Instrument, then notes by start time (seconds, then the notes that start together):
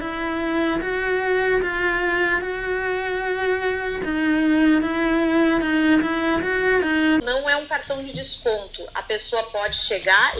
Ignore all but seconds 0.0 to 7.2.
cello
0.00 E4
0.81 F#4
1.61 F4
2.41 F#4
4.04 D#4
4.81 E4
5.61 D#4
6.01 E4
6.41 F#4
6.81 D#4